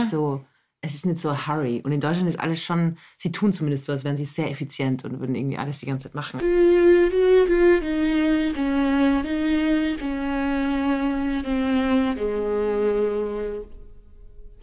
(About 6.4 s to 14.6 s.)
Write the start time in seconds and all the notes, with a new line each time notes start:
6.40 F4
7.11 F#4
7.47 F4
7.81 D#4
8.55 C#4
9.24 D#4
10.00 C#4
11.44 C4
12.16 G#3